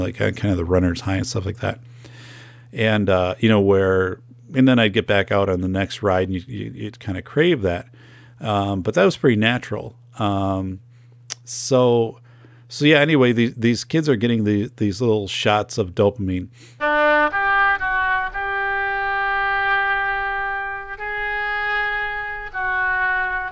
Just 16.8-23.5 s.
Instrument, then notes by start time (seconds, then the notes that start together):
oboe
16.80 D4
17.31 G4
17.79 F#4
18.33 G4
20.97 G#4
22.53 F#4